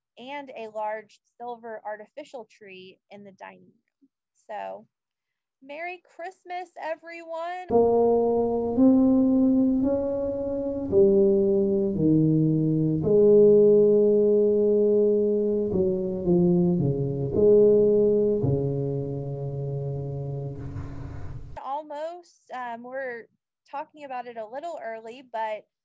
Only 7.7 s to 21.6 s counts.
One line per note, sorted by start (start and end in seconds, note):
7.70 8.76 A#3
8.76 9.82 C4
9.82 10.89 C#4
10.90 11.95 G3
11.95 13.02 D#3
13.03 15.71 G#3
15.72 16.25 F#3
16.25 16.78 F3
16.78 17.32 C#3
17.35 18.42 G#3
18.42 20.57 C#3